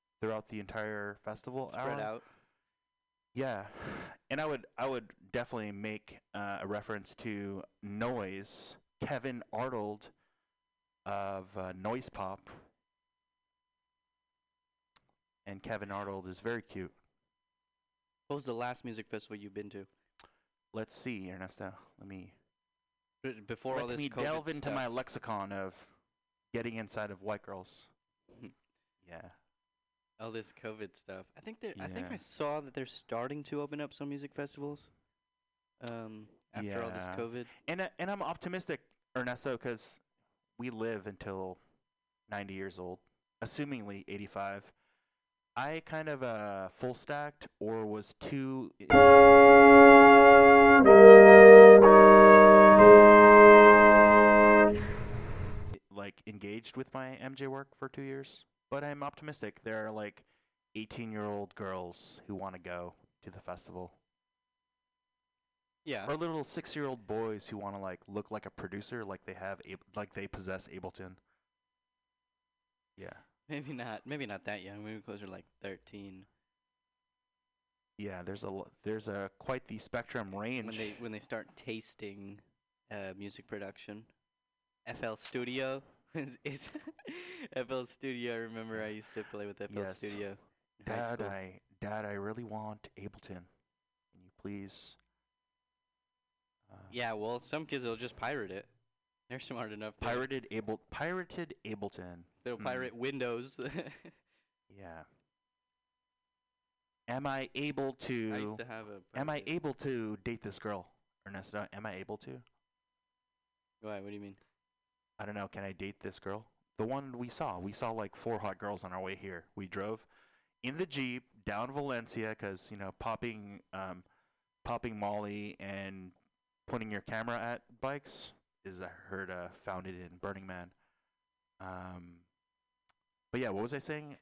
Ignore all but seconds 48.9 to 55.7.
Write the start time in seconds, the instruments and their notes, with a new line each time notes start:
48.90 tuba C#4, trombone C#4, horn G#4, trumpet F5
50.83 tuba G3, trombone A#3, horn A#4, trumpet D#5
51.81 trombone D#4, trumpet C#5
52.77 tuba G#3, horn G#4, trumpet C5